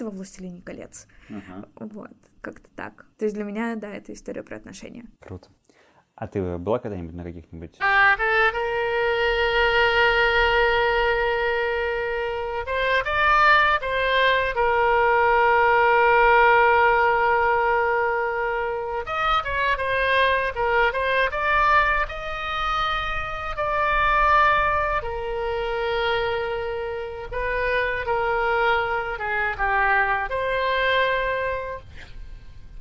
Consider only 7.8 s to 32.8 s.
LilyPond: \new Staff \with { instrumentName = "oboe" } { \time 4/4 \tempo 4 = 80 g'8 a'8 ais'2.~ | ais'2~ ais'8 c''8 d''4 | c''4 ais'2.~ | ais'2. dis''8 cis''8 |
c''4 ais'8 c''8 d''4 dis''4~ | dis''4 d''2 ais'4~ | ais'2 b'4 ais'4~ | ais'8 gis'8 g'4 c''2 | }